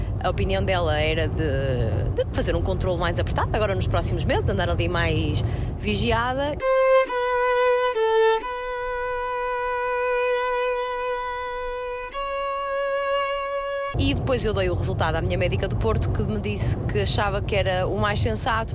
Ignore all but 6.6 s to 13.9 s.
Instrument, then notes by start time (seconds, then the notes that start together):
violin
6.60 C5
7.07 B4
7.94 A4
8.41 B4
12.13 C#5